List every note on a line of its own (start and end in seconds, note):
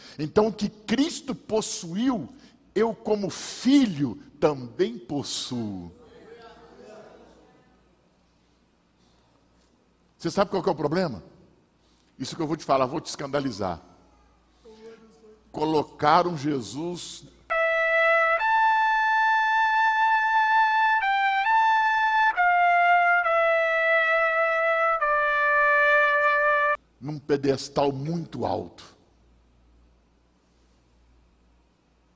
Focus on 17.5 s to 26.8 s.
17.50 18.38 E5
18.39 21.01 A5
21.01 21.44 G5
21.44 22.32 A5
22.36 23.24 F5
23.24 25.00 E5
25.00 26.75 D5